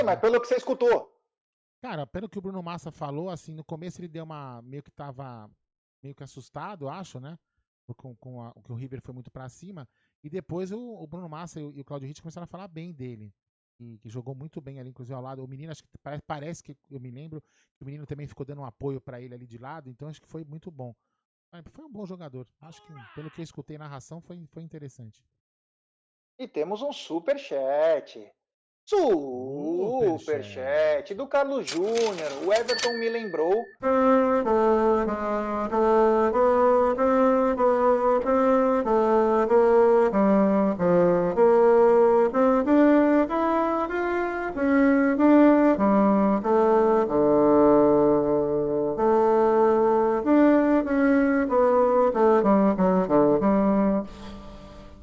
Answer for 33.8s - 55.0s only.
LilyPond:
\new Staff \with { instrumentName = "bassoon" } { \time 4/4 \tempo 4 = 95 c'4 a4 gis4 a4 | b4 c'4 b4 c'4 | a4 ais4 g4 f4 | ais4. c'8 d'4 e'4 |
f'4 cis'4 d'4 g4 | a4 d2. | a2 d'4 cis'4 | b4 a8 g8 fis8 d8 g4 | }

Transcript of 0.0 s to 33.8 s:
Sim, mas pelo que você escutou. Cara, pelo que o Bruno Massa falou, assim, no começo ele deu uma. meio que tava meio que assustado, acho, né? Com, com a, que o River foi muito para cima. E depois o, o Bruno Massa e o, e o Claudio Ritt começaram a falar bem dele. E, que jogou muito bem ali, inclusive ao lado. O menino, acho que parece, parece que eu me lembro que o menino também ficou dando um apoio para ele ali de lado, então acho que foi muito bom. Foi um bom jogador. Acho que, pelo que eu escutei narração, foi, foi interessante. E temos um super chat. Super chat do Carlos Júnior. O Everton me lembrou